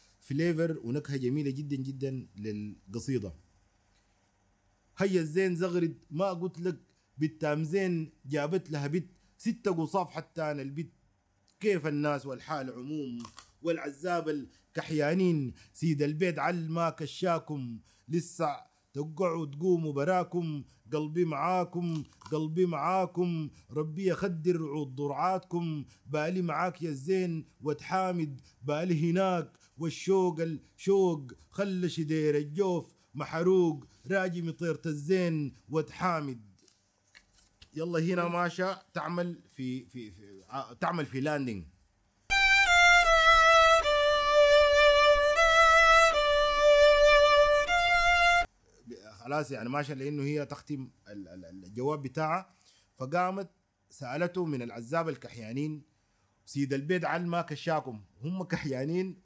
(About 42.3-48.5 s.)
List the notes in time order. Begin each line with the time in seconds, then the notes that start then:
42.30 G5
42.66 F5
43.04 E5
43.83 D5
45.36 E5
46.13 D5
47.67 F5